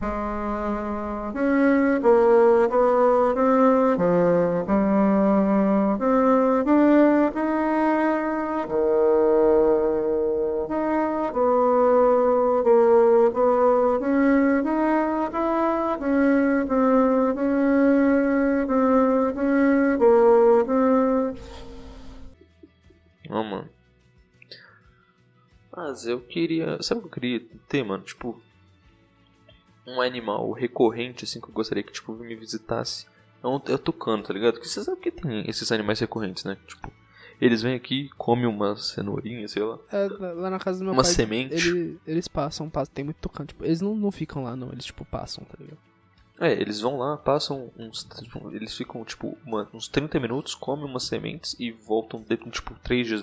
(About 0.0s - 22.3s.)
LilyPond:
\new Staff \with { instrumentName = "bassoon" } { \time 4/4 \tempo 4 = 90 gis2 cis'4 ais4 | b4 c'4 f4 g4~ | g4 c'4 d'4 dis'4~ | dis'4 dis2. |
dis'4 b2 ais4 | b4 cis'4 dis'4 e'4 | cis'4 c'4 cis'2 | c'4 cis'4 ais4 c'4 | }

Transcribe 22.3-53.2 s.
Não, mano. Mas eu queria. Sabe o que eu queria ter, mano? Tipo. Um animal recorrente, assim, que eu gostaria que, tipo, me visitasse. É um, é o tucano, tá ligado? Porque você sabe que tem esses animais recorrentes, né? Tipo, eles vêm aqui, comem uma cenourinha, sei lá. É, lá na casa do meu Uma pai, semente. ele- eles passam, passam, tem muito tucano, tipo, eles não, não ficam lá não, eles tipo passam, tá ligado? É, eles vão lá, passam uns. Eles ficam, tipo, uma- uns 30 minutos, comem umas sementes e voltam, tipo, 3 dias